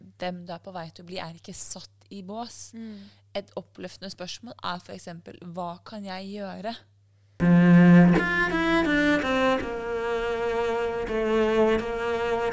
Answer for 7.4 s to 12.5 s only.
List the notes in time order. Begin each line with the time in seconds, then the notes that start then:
7.40 F3
8.18 F4
8.50 E4
8.85 D4
9.22 C4
9.60 A#3
11.08 A3
11.79 A#3